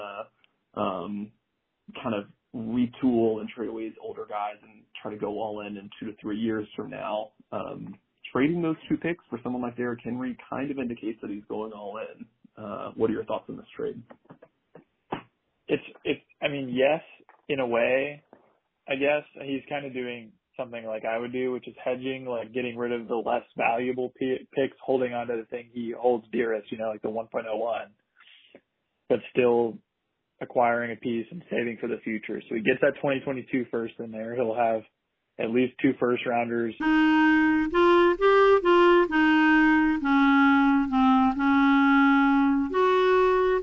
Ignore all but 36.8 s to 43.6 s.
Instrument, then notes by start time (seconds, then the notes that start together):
clarinet
36.80 D#4
37.70 F4
38.18 G4
38.61 F4
39.08 D#4
40.00 C#4
40.88 C4
41.35 C#4
42.70 F#4